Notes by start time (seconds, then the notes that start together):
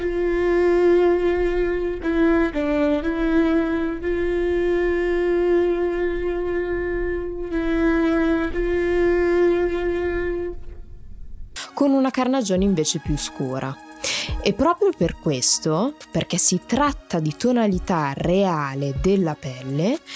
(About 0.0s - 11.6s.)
0.00 F4
2.02 E4
2.53 D4
3.02 E4
4.01 F4
7.50 E4
8.52 F4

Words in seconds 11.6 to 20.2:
con una carnagione invece più scura. E proprio per questo, perché si tratta di tonalità reale della pelle,